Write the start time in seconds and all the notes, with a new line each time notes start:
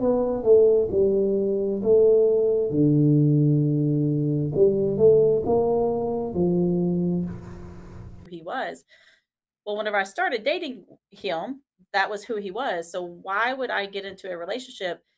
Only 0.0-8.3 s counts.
0.00 B3
0.43 A3
0.91 G3
1.82 A3
2.70 D3
4.55 G3
4.97 A3
5.45 A#3
6.34 F3